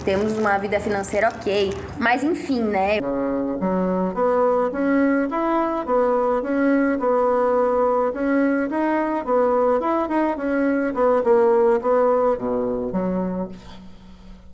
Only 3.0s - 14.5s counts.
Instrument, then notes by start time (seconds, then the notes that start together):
bassoon
3.00 C#3
3.60 F#3
4.14 B3
4.71 C#4
5.30 E4
5.85 B3
6.42 C#4
6.99 B3
8.13 C#4
8.69 D#4
9.25 B3
9.80 E4
10.08 D#4
10.37 C#4
10.94 B3
11.23 A#3
11.81 B3
12.37 B2
12.92 F#3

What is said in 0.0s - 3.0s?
Temos uma vida financeira ok. Mas enfim, né?